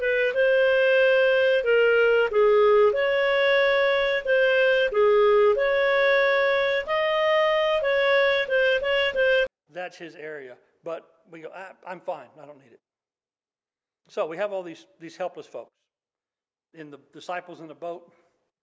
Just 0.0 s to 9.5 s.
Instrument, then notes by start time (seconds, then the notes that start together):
clarinet
0.00 B4
0.34 C5
1.64 A#4
2.30 G#4
2.92 C#5
4.24 C5
4.91 G#4
5.55 C#5
6.86 D#5
7.82 C#5
8.48 C5
8.81 C#5
9.14 C5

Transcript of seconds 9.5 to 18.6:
that's his area. But we go, I, I'm fine. I don't need it. So we have all these, these helpless folks. In the disciples in the boat,